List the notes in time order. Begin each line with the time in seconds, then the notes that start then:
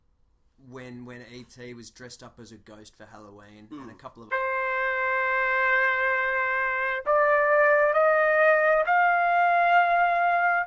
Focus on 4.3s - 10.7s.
4.31 C5
7.06 D5
7.93 D#5
8.86 F5